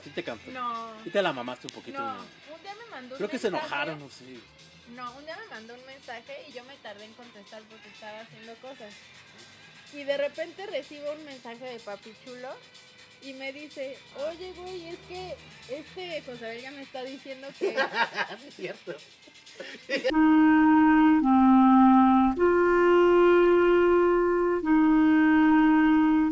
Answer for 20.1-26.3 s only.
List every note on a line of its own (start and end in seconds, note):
20.10 21.21 D#4
21.21 22.34 C4
22.36 24.62 F4
24.62 26.31 D#4